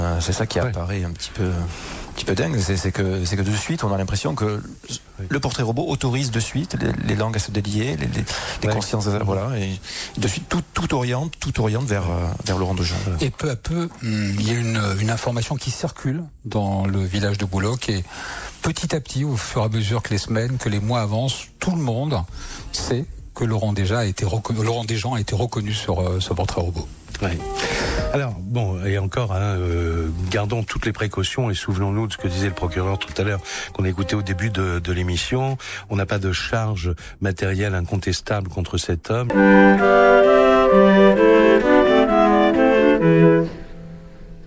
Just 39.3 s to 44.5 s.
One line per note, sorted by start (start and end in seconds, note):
39.30 39.78 G3
39.30 39.76 D4
39.30 39.77 B4
39.36 39.77 G5
39.77 40.24 B3
39.77 41.15 G4
39.77 40.47 D5
39.77 40.23 F5
40.24 40.70 C4
40.24 40.68 E5
40.47 40.93 C5
40.68 41.17 G3
40.68 41.13 D5
40.95 41.17 B4
41.13 41.60 A3
41.13 41.60 E4
41.13 41.40 A4
41.13 41.59 C5
41.40 41.61 G4
41.60 41.83 B3
41.60 41.84 D4
41.60 42.06 F#4
41.60 42.06 D5
41.86 42.07 A3
41.86 42.06 C4
42.06 42.53 G#3
42.06 42.52 B3
42.06 42.75 E4
42.06 42.29 E5
42.30 42.53 D5
42.52 43.00 A3
42.52 42.74 C4
42.52 42.98 C5
42.75 42.97 D4
42.75 42.98 F#4
42.97 43.46 E3
42.97 43.43 E4
42.97 43.46 G#4
42.97 43.44 B4